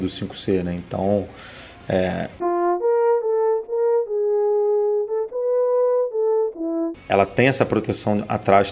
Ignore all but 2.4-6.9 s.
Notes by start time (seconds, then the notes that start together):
2.40 F4
2.80 A#4
3.21 A4
3.68 A#4
4.06 G#4
5.07 A4
5.31 B4
6.11 A4
6.55 E4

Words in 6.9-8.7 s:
ela tem essa proteção atrás